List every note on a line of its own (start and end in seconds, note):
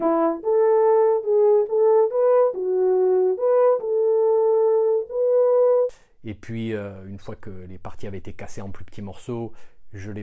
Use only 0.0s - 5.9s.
0.00 0.42 E4
0.43 1.23 A4
1.23 1.65 G#4
1.68 2.10 A4
2.10 2.53 B4
2.54 3.37 F#4
3.37 3.79 B4
3.80 5.06 A4
5.09 5.89 B4